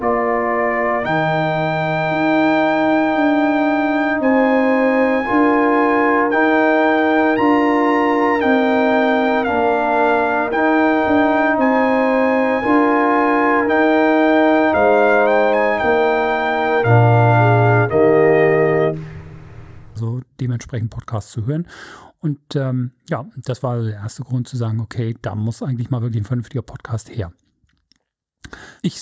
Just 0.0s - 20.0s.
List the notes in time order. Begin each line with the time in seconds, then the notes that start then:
0.00 A#3 F4 A#4 D5
1.02 D#3 D#4 G5
2.11 D#4
3.14 D4
4.20 C4 C5 G#5
5.25 D4 F4 A#4
6.30 D#4 G5
7.36 D4 F4 A#5
8.40 C4 D#4 G5
9.44 A#3 D4 F5
10.51 D#4 G5
11.06 D4
11.57 C4 C5 G#5
12.61 D4 F4 A#4
13.66 D#4 G5
14.73 G#3 C5 F5
15.26 G5
15.53 G#5
15.79 A#3 A#4 G5
16.83 A#2 D4 F5
17.38 G#4
17.88 D#3 A#3 G4 D#5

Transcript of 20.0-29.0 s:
so, dementsprechend Podcasts zu hören. Und ähm, ja, das war der erste Grund zu sagen, okay, da muss eigentlich mal wirklich ein vernünftiger Podcast her. Ich